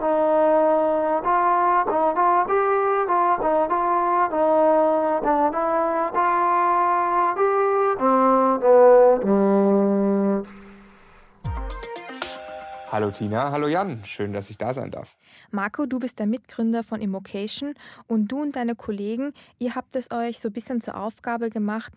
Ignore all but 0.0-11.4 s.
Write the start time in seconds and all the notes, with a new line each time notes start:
0.00 D#4
1.24 F4
1.90 D#4
2.15 F4
2.48 G4
3.08 F4
3.42 D#4
3.69 F4
4.30 D#4
5.24 D4
5.52 E4
6.15 F4
7.36 G4
7.98 C4
8.60 B3
9.22 G3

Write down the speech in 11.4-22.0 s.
Hallo Tina, hallo Jan, schön, dass ich da sein darf. Marco, du bist der Mitgründer von Immocation und du und deine Kollegen, ihr habt es euch so ein bisschen zur Aufgabe gemacht,